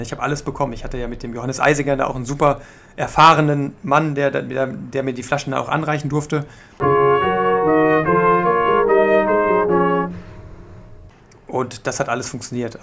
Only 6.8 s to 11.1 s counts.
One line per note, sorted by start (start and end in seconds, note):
6.80 7.22 C#3
6.80 7.21 F4
6.80 7.22 G#4
6.80 7.62 C#5
7.21 7.62 F#3
7.21 8.03 F#4
7.21 8.05 A#4
7.62 8.03 D#3
7.62 8.05 D#5
8.04 8.45 F3
8.04 8.86 F4
8.04 8.43 A4
8.04 8.44 C5
8.43 8.65 A#3
8.43 9.25 A#4
8.43 8.85 C#5
8.66 8.87 G#3
8.86 9.27 G3
8.86 9.68 D#4
8.86 9.27 D#5
9.26 9.46 G#3
9.26 10.08 G#4
9.26 9.68 C5
9.46 9.67 F#3
9.68 10.09 F3
9.68 10.09 C#4
9.68 10.10 C#5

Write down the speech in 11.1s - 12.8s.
Und das hat alles funktioniert.